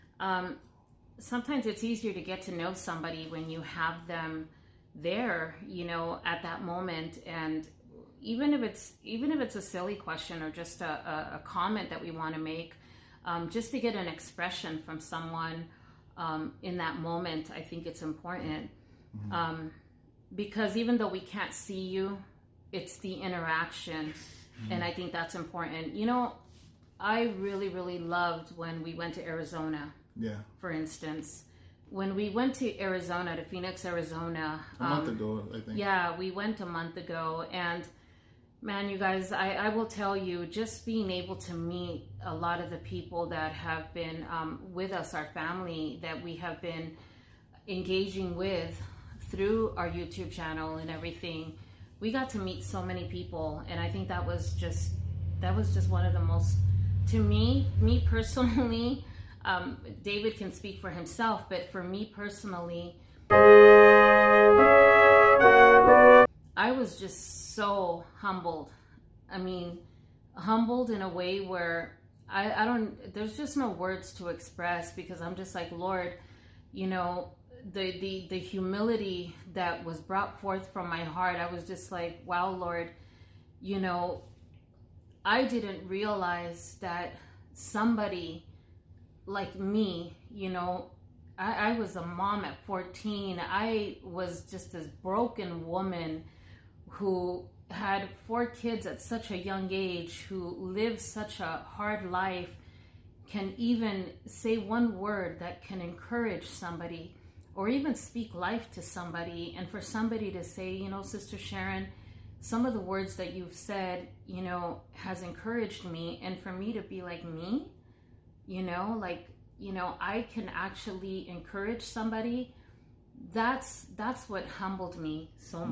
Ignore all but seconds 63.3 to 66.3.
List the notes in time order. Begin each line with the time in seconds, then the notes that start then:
63.30 G#3 G#4 C5 D#5
64.56 C#4 C#5 E5
65.39 A#3 F#4 F#5
65.83 B3 B4 D5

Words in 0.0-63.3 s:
um, sometimes it's easier to get to know somebody when you have them there, you know, at that moment and even if it's even if it's a silly question or just a, a, a comment that we want to make, um, just to get an expression from someone um, in that moment, I think it's important. Um, because even though we can't see you, it's the interaction. And I think that's important. You know, I really, really loved when we went to Arizona, Yeah. for instance, when we went to Arizona, to Phoenix, Arizona. A month um, ago, I think. Yeah, we went a month ago. And man, you guys, I, I will tell you, just being able to meet a lot of the people that have been um, with us, our family that we have been engaging with through our YouTube channel and everything, we got to meet so many people. And I think that was just, that was just one of the most, to me, me personally, um, David can speak for himself, but for me personally,